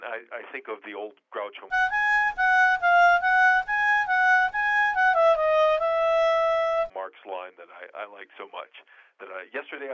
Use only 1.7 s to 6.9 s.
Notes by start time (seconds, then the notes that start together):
1.70 F#5
1.89 G#5
2.37 F#5
2.80 F5
3.20 F#5
3.66 G#5
4.06 F#5
4.52 G#5
4.94 F#5
5.14 E5
5.36 D#5
5.79 E5